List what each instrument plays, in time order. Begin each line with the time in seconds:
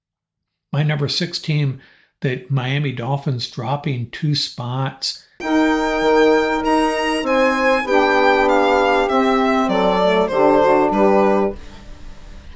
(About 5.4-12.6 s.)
5.40 bassoon D#4, saxophone D#4 A#4, violin G5
6.01 bassoon D#3
6.64 bassoon D#4, violin A#5
7.22 bassoon C4, saxophone C5, violin G#5
7.83 bassoon B3, saxophone D4 G4, violin G5
8.48 violin F5
9.08 saxophone C4, bassoon C4, violin E5
9.68 bassoon F#3, saxophone A4, violin D5
10.00 saxophone A3
10.27 bassoon D3, saxophone D4 G4, violin C5
10.61 saxophone F#4
10.90 bassoon G3, saxophone G4, violin B4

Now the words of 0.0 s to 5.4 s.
My number six team, the Miami Dolphins, dropping two spots.